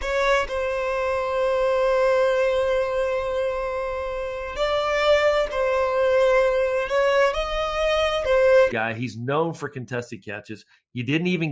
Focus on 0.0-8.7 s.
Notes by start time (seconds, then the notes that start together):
0.01 C#5
0.48 C5
4.56 D5
5.51 C5
6.88 C#5
7.33 D#5
8.24 C5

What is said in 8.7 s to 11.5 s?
guy. He's known for contested catches. You didn't even